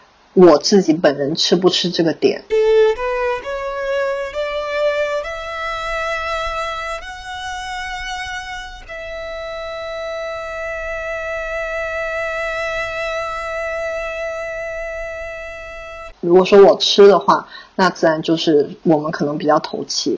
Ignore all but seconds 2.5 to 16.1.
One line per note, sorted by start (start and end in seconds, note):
2.50 2.95 A4
2.95 3.41 B4
3.43 4.33 C#5
4.33 5.23 D5
5.23 7.01 E5
7.01 8.83 F#5
8.88 16.12 E5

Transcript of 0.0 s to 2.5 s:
我自己本人吃不吃这个点。